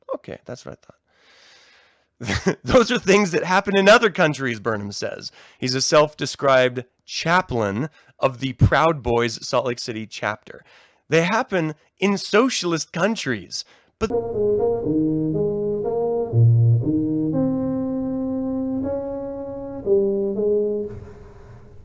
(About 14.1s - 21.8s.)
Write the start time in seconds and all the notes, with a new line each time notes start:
14.10 A#3
14.33 G#3
14.58 A#3
14.85 D#3
15.33 G#3
15.84 A#3
16.31 A#2
16.83 D#3
17.32 C4
18.83 C#4
19.85 G3
20.35 G#3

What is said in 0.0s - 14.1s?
Okay, that's what I thought. Those are things that happen in other countries, Burnham says. He's a self described chaplain of the Proud Boys Salt Lake City chapter. They happen in socialist countries, but